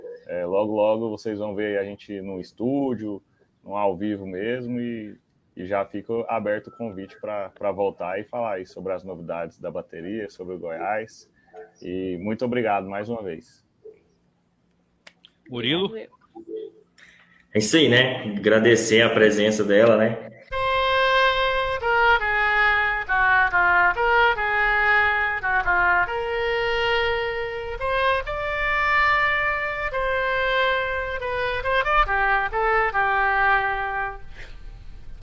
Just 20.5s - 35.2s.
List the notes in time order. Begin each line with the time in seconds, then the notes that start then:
20.51 C5
21.81 A#4
22.19 G#4
23.07 F#4
23.51 F4
23.95 A#4
24.36 G#4
25.41 F#4
25.64 F4
26.06 A#4
27.79 C5
28.26 D5
29.92 C5
31.20 B4
31.63 C5
31.84 D5
32.06 G4
32.52 A4
32.92 G4